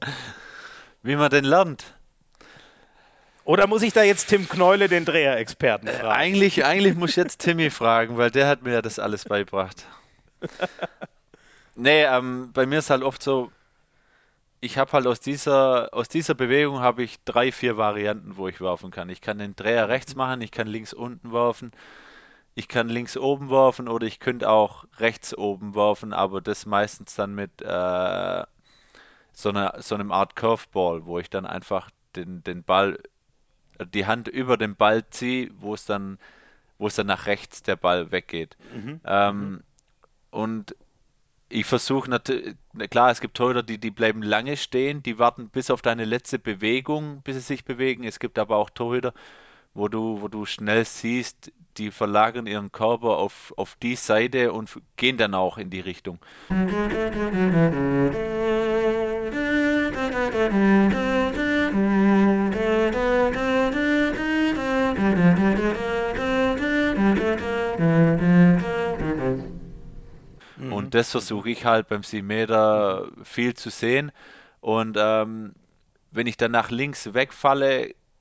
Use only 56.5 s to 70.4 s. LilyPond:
\new Staff \with { instrumentName = "cello" } { \time 4/4 \tempo 4 = 149 fis8 gis8 a8 gis8 fis8 e8 cis4 | a2. d'4~ | d'8 c'8 b8 a8 g4 c'4 | d'4 g2 a4 |
b4 c'4 d'4 dis'4 | c'4 g8 f8 g8 gis8 ais4 | c'4 d'4 g8 a8 ais4 | e4 f4 ais4 dis8 c8 | }